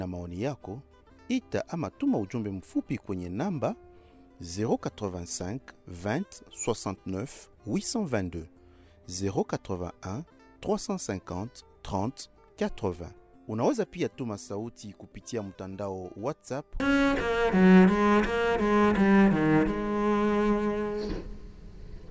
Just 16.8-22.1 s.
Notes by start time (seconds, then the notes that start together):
16.80 C#4
17.19 A#3
17.52 F#3
17.88 G#3
18.24 A#3
18.59 G#3
18.96 G3
19.31 D#3
19.66 G#3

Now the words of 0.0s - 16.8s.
na maoni yako ita ama tuma ujumbe mfupi kwenye namba 085 20 69 822 081 350 30 80. Unaweza pia tuma sauti kupitia mtandao WhatsApp